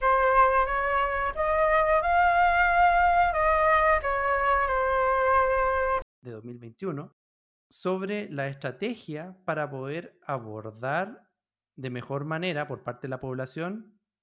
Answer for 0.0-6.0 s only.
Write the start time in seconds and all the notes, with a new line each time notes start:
0.01 C5
0.66 C#5
1.35 D#5
2.02 F5
3.32 D#5
4.02 C#5
4.67 C5